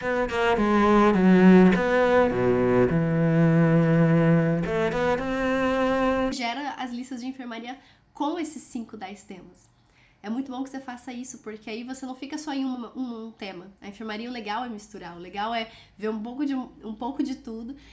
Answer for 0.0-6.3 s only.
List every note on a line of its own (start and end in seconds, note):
0.01 0.29 B3
0.29 0.57 A#3
0.57 1.14 G#3
1.14 1.72 F#3
1.75 2.31 B3
2.31 2.88 B2
2.90 4.63 E3
4.66 4.92 A3
4.92 5.18 B3
5.18 6.32 C4